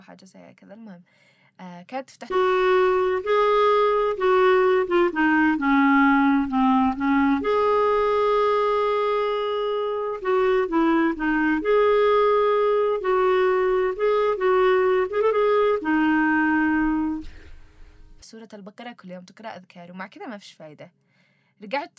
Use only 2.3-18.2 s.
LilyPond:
\new Staff \with { instrumentName = "clarinet" } { \time 4/4 \tempo 4 = 129 fis'2 gis'2 | fis'4. f'8 dis'4 cis'4~ | cis'4 c'4 cis'4 gis'4~ | gis'1~ |
gis'4 fis'4 e'4 dis'4 | gis'2. fis'4~ | fis'4 gis'4 fis'4. gis'16 a'16 | gis'4 dis'2. | }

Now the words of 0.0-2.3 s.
حاجة زي كذا. المهم آه كانت تفتح